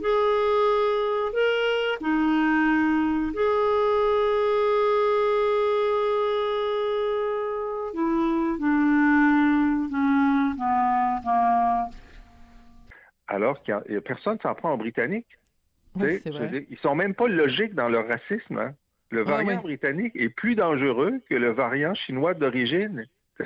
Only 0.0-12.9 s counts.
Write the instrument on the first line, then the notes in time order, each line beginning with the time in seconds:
clarinet
0.00 G#4
1.32 A#4
2.00 D#4
3.33 G#4
7.93 E4
8.58 D4
9.89 C#4
10.56 B3
11.22 A#3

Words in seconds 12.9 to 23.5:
alors qu'il y a, personne s'en prend aux Britanniques. Oui, vrai. ils sont même pas logiques dans leur racisme. hein. Le Ah, variant oui. britannique est plus dangereux que le variant chinois d'origine.